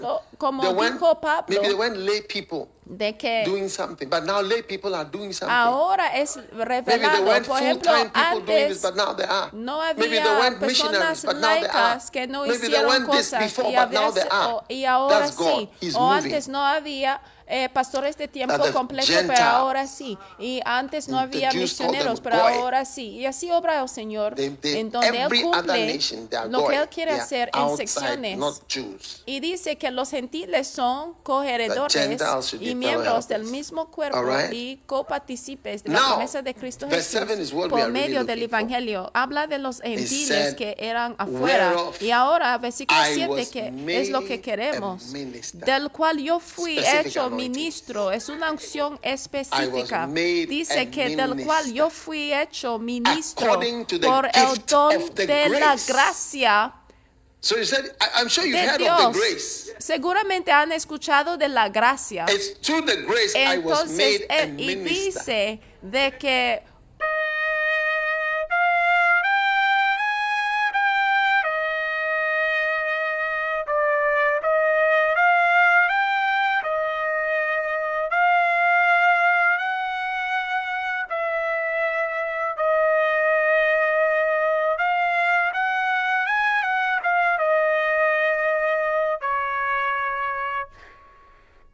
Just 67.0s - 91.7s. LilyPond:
\new Staff \with { instrumentName = "trumpet" } { \time 4/4 \tempo 4 = 81 dis''2 f''4 g''4 | gis''4 g''4 dis''2~ | dis''4 d''4 dis''4 f''4 | g''4 dis''2 f''4~ |
f''4 fis''2 e''4~ | e''4 dis''2. | f''4 fis''4 gis''8 fis''8 f''8 dis''8~ | dis''2 cis''2 | }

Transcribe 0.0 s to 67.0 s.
ejemplo, como dijo Pablo, de que doing something, but now lay people are doing something. ahora es revelado. Por ejemplo, this, antes no había personas laicas que no hicieron cosas y, ahora sí. O antes no había eh, pastores de tiempo completo, pero ahora sí. Y antes no había misioneros, pero ahora sí. Y así obra el Señor, They- they- en donde Él cumple lo que. Él quiere hacer en secciones. Y dice que los gentiles son be y miembros del mismo cuerpo right? y copartícipes de la Now, promesa de Cristo Jesús por really medio del looking for. Evangelio. Habla de los gentiles said, que eran afuera. "Whereof Y ahora, versículo I 7, was que es lo que queremos. Del cual yo fui hecho. Ministro. Es una unción específica. Dice que del cual yo fui hecho ministro por el don de la gracia So he said, I'm sure you've heard Dios. of the grace. Seguramente han escuchado de la gracia. It's through the grace I was Entonces, made a él- y dice de que